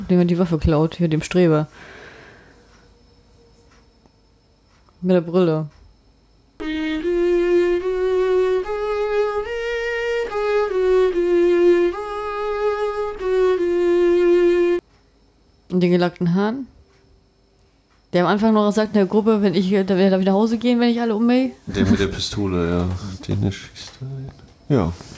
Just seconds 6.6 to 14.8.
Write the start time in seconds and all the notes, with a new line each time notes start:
6.60 D#4
7.02 F4
7.81 F#4
8.64 G#4
9.45 A#4
10.29 G#4
10.70 F#4
11.13 F4
11.92 G#4
13.19 F#4
13.57 F4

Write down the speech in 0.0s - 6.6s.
Dem er die Waffe klaut, hier dem Streber. Mit der Brille.